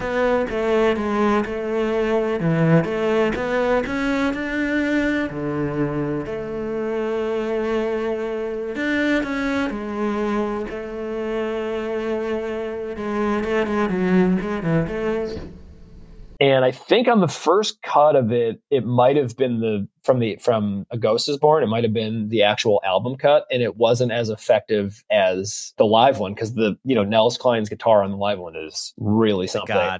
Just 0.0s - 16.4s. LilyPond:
\new Staff \with { instrumentName = "cello" } { \time 4/4 \tempo 4 = 125 b4 a4 gis4 a4~ | a4 e4 a4 b4 | cis'4 d'2 d4~ | d4 a2.~ |
a2~ a16 d'4 cis'8.~ | cis'16 gis2 a4.~ a16~ | a2. gis4 | a8 gis8 fis4 gis8 e8 a4 | }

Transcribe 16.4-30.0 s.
And I think on the first cut of it, it might have been the from the from A Ghost is Born, it might have been the actual album cut, and it wasn't as effective as the live one because the you know Nels Cline's guitar on the live one is really something. God.